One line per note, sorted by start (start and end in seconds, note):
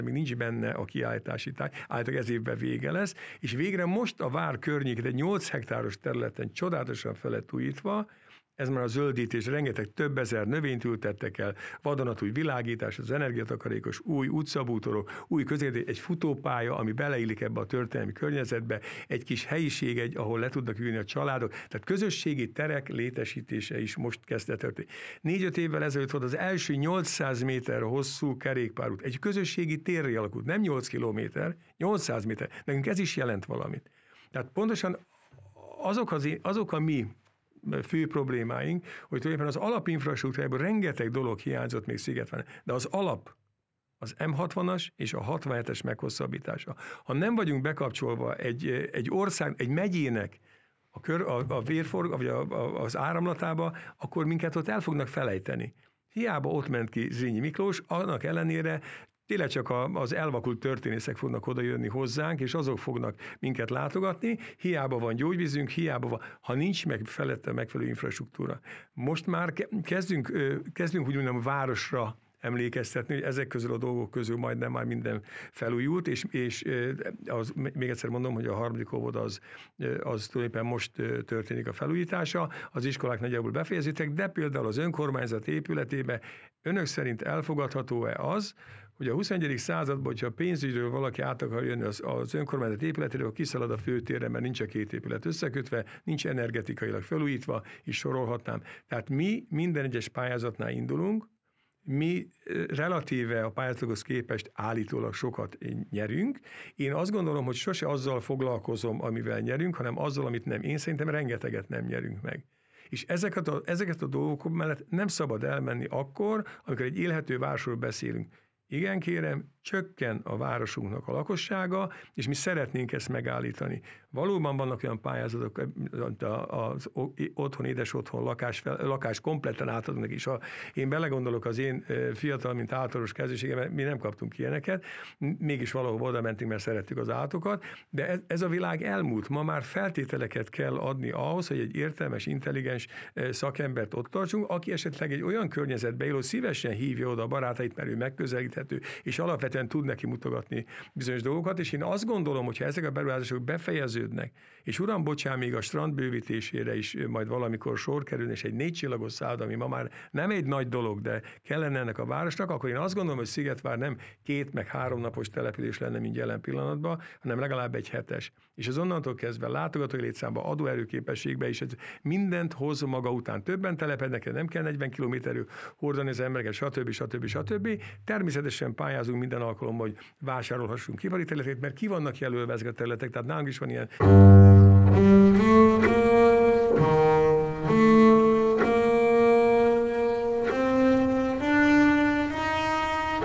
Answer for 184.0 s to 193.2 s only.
184.02 184.94 G2
184.94 185.38 G3
185.38 185.84 A3
185.85 186.77 A#3
186.78 187.68 D#3
187.68 188.60 A3
188.63 190.48 A#3
190.50 191.40 C4
191.40 192.30 D4
192.30 193.22 D#4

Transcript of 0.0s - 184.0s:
még nincs benne a kiállítási táj, általában ez évben vége lesz, és végre most a vár környékét egy 8 hektáros területen csodálatosan fel újítva, ez már a zöldítés, rengeteg több ezer növényt ültettek el, vadonatúj világítás, az energiatakarékos új utcabútorok, új közérdés, egy futópálya, ami beleillik ebbe a történelmi környezetbe, egy kis helyiség, egy, ahol le tudnak ülni a családok, tehát közösségi terek létesítése is most kezdett történni. Négy-öt évvel ezelőtt volt az első 800 méter hosszú kerékpárút, egy közösségi térre alakult, nem 8 kilométer, 800 méter. Nekünk ez is jelent valamit. Tehát pontosan azok, az, azok a mi fő problémáink, hogy tulajdonképpen az alapinfrastruktúrából rengeteg dolog hiányzott még Szigetváron, de az alap, az M60-as és a 67-es meghosszabbítása. Ha nem vagyunk bekapcsolva egy, egy ország, egy megyének a, kör, a, a vérforg, vagy a, a, az áramlatába, akkor minket ott el fognak felejteni. Hiába ott ment ki Zrínyi Miklós, annak ellenére Tényleg csak az elvakult történészek fognak odajönni hozzánk, és azok fognak minket látogatni, hiába van gyógyvízünk, hiába van, ha nincs meg felette megfelelő infrastruktúra. Most már kezdünk, kezdünk úgy mondom városra emlékeztetni, hogy ezek közül a dolgok közül majdnem már minden felújult, és, és az, még egyszer mondom, hogy a harmadik óvoda az, az tulajdonképpen most történik a felújítása, az iskolák nagyjából befejezitek, de például az önkormányzat épületébe önök szerint elfogadható-e az, hogy a 21. században, hogyha pénzügyről valaki át akar jönni az, az önkormányzat épületéről, kiszalad a főtérre, mert nincs a két épület összekötve, nincs energetikailag felújítva, és sorolhatnám. Tehát mi minden egyes pályázatnál indulunk, mi relatíve a pályázatokhoz képest állítólag sokat nyerünk. Én azt gondolom, hogy sose azzal foglalkozom, amivel nyerünk, hanem azzal, amit nem. Én szerintem rengeteget nem nyerünk meg. És ezeket a, ezeket a dolgok mellett nem szabad elmenni akkor, amikor egy élhető városról beszélünk. Igen, kérem, csökken a városunknak a lakossága, és mi szeretnénk ezt megállítani. Valóban vannak olyan pályázatok, az otthon, édes otthon, lakás, lakás kompletten átadnak is. Ha én belegondolok az én fiatal, mint általános kezdőségem, mi nem kaptunk ilyeneket, mégis valahol oda mentünk, mert szerettük az állatokat, de ez, ez a világ elmúlt. Ma már feltételeket kell adni ahhoz, hogy egy értelmes, intelligens szakembert ott tartsunk, aki esetleg egy olyan környezetbe élő, szívesen hívja oda a barátait, mert ő megközelíthető, és alapvetően alapvetően tud neki mutogatni bizonyos dolgokat, és én azt gondolom, hogy ha ezek a beruházások befejeződnek, és uram, bocsán, még a strand bővítésére is majd valamikor sor kerül, és egy négy csillagos szálloda, ami ma már nem egy nagy dolog, de kellene ennek a városnak, akkor én azt gondolom, hogy Szigetvár nem két meg három napos település lenne, mint jelen pillanatban, hanem legalább egy hetes. És az onnantól kezdve látogatói létszámba, adóerőképességbe is ez mindent hoz maga után. Többen telepednek, nem kell 40 kilométerű hordani az embereket, stb. stb. stb. Természetesen pályázunk minden alkalommal, hogy vásárolhassunk ipari területét, mert ki vannak jelölve ezek a területek, tehát nálunk is van ilyen